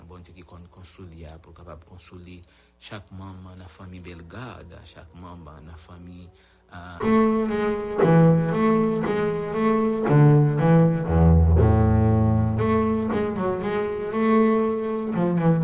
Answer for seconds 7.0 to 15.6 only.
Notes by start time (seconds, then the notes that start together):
7.03 A3
7.49 G#3
8.03 E3
8.52 A3
9.06 G#3
9.54 A3
10.08 D3
10.59 E3
11.06 E2
11.58 A2
12.58 A3
13.12 G#3
13.36 F#3
13.61 G#3
14.12 A3
15.14 F3
15.38 E3